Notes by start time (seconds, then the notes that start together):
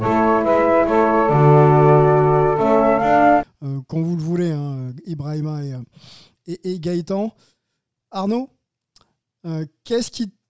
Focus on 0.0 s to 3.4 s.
0.00 A3 E4 A4 C#5
0.43 G#3 B4 E5
0.86 A3 A4 C#5
1.28 D3 F#4 D5
2.57 A3 C#4 E5
2.98 D4 F5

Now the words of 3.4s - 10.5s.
quand vous le voulez, hein, Ibrahima et, et, Gaëtan. Arnaud, qu'est-ce qui